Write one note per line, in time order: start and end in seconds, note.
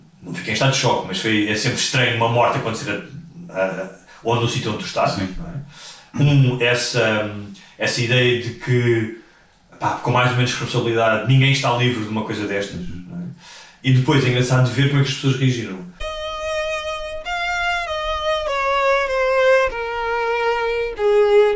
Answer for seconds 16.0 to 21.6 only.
16.00 17.24 D#5
17.25 17.86 F5
17.87 18.47 D#5
18.47 19.07 C#5
19.07 19.69 C5
19.70 20.94 A#4
20.97 21.55 G#4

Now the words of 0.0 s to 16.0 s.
não fiquei em estado de choque, mas foi, é sempre estranho uma morte acontecer ah, onde no sítio onde tu estás. Sim. é? Um, essa, essa ideia de que, pá, com mais ou menos responsabilidade, ninguém está livre de uma coisa destas. é? E depois é engraçado de ver como é que as pessoas reagiram.